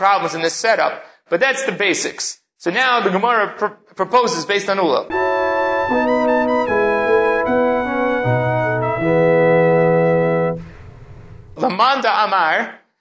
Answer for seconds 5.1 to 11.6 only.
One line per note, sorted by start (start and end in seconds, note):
5.10 5.88 E4
5.10 5.89 F#4
5.10 5.90 C#5
5.10 6.07 A5
5.89 6.67 B3
5.89 6.68 D#4
5.89 8.62 B4
6.07 6.26 B5
6.27 6.46 A5
6.47 6.66 B5
6.66 7.05 G#3
6.66 7.84 E4
6.66 7.44 G#5
7.05 7.44 A3
7.45 8.24 B3
7.45 8.81 F#5
7.84 8.22 C#4
8.22 8.97 B2
8.22 9.00 D#4
8.62 9.01 A4
8.81 10.56 E5
8.97 10.53 E3
8.97 10.56 B3
8.97 10.57 G#4